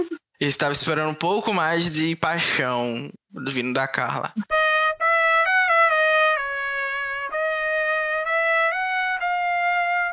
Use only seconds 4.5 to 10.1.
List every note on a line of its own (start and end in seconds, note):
4.50 4.96 D#5
5.00 5.45 E5
5.45 5.68 F#5
5.68 5.90 E5
5.90 6.36 D#5
6.36 7.30 C#5
7.31 8.25 D#5
8.25 8.71 E5
8.71 9.18 F#5
9.20 10.12 F5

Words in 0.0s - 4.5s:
Eu estava esperando um pouco mais de paixão vindo da Carla.